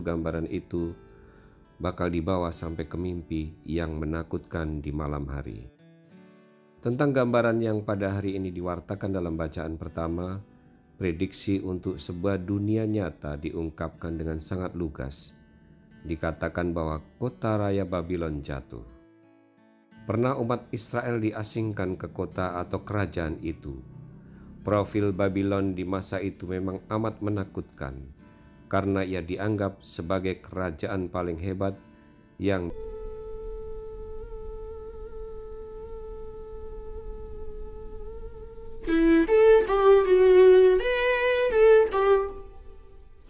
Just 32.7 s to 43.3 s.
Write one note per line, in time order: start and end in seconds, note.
32.70 38.87 A4
38.87 39.25 E4
39.28 39.65 A4
39.67 40.05 G4
40.05 40.79 F#4
40.79 41.51 B4
41.51 41.88 A4
41.91 42.29 G4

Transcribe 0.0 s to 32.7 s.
gambaran itu, bakal dibawa sampai ke mimpi yang menakutkan di malam hari. Tentang gambaran yang pada hari ini diwartakan dalam bacaan pertama, prediksi untuk sebuah dunia nyata diungkapkan dengan sangat lugas. Dikatakan bahwa kota raya Babylon jatuh. Pernah umat Israel diasingkan ke kota atau kerajaan itu. Profil Babylon di masa itu memang amat menakutkan karena ia dianggap sebagai kerajaan paling hebat yang